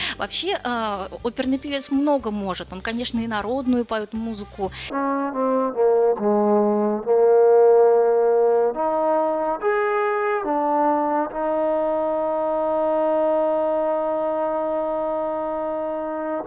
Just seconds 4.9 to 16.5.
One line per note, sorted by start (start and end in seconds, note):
4.90 5.32 C#4
5.32 5.73 C4
5.73 6.15 A#3
6.18 7.03 G#3
7.03 8.74 A#3
8.74 9.59 D#4
9.61 10.44 G#4
10.44 11.29 D4
11.30 16.44 D#4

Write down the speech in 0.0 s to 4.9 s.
Вообще, э, оперный певец много может. Он, конечно, и народную поет музыку,